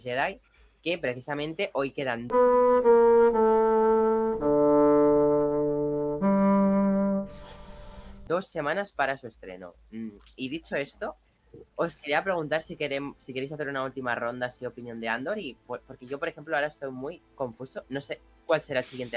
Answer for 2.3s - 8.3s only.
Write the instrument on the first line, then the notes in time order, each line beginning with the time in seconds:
bassoon
2.30 B3
2.82 A#3
3.32 A3
4.39 D3
6.20 G3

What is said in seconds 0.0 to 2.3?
Jedi, que precisamente hoy quedan